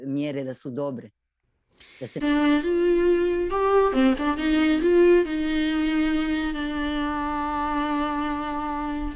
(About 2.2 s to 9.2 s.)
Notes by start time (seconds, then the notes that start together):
2.21 D4
2.63 F4
3.50 G4
3.92 C4
4.18 D4
4.37 D#4
4.81 F4
5.25 D#4
6.54 D4